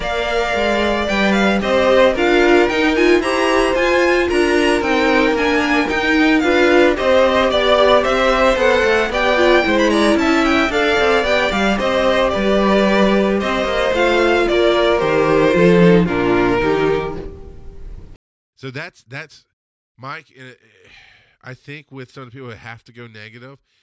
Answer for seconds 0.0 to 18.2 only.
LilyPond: <<
  \new Staff \with { instrumentName = "violin" } { \time 4/4 \tempo 4 = 112 f''2 g''8 f''8 dis''4 | f''4 g''8 gis''8 ais''4 gis''4 | ais''4 g''4 gis''4 g''4 | f''4 dis''4 d''4 e''4 |
fis''4 g''4~ g''16 b''16 ais''8 a''8 g''8 | f''4 g''8 f''8 dis''4 d''4~ | d''4 dis''4 f''4 d''4 | c''2 ais'2 | }
  \new Staff \with { instrumentName = "violin" } { \time 4/4 d''2. c''4 | ais'2 c''2 | ais'1 | b'4 c''4 d''4 c''4~ |
c''4 d''4 c''8 d''8 e''4 | d''2 c''4 b'4~ | b'4 c''2 ais'4~ | ais'4 a'4 f'4 g'4 | }
  \new Staff \with { instrumentName = "viola" } { \time 4/4 ais'2 b'4 g'4 | f'4 dis'8 f'8 g'4 f'4~ | f'4 dis'4 d'4 dis'4 | f'4 g'2. |
a'4 g'8 f'8 e'2 | a'4 g'2.~ | g'2 f'2 | g'4 f'8 dis'8 d'4 dis'4 | }
  \new Staff \with { instrumentName = "cello" } { \time 4/4 ais4 gis4 g4 c'4 | d'4 dis'4 e'4 f'4 | d'4 c'4 ais4 dis'4 | d'4 c'4 b4 c'4 |
b8 a8 b4 gis4 cis'4 | d'8 c'8 b8 g8 c'4 g4~ | g4 c'8 ais8 a4 ais4 | dis4 f4 ais,4 dis4 | }
>>